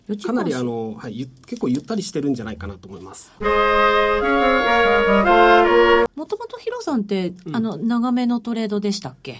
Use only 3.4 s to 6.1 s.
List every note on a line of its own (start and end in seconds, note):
3.40 4.22 G#3
3.40 4.63 G#4
3.40 4.23 C5
3.40 4.20 D#5
4.20 4.40 C#4
4.20 5.24 C#5
4.20 5.02 F5
4.40 4.61 C4
4.63 4.84 A#3
4.63 5.23 A#4
4.84 5.04 G#3
5.05 5.26 G3
5.05 5.24 D#5
5.23 5.67 A3
5.23 6.06 F4
5.23 5.63 C5
5.23 5.65 F5
5.63 6.06 A#3
5.63 6.04 A#4
5.63 6.06 C#5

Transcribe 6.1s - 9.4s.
もともとヒロさんって、うん、あの、長めのトレードでしたっけ？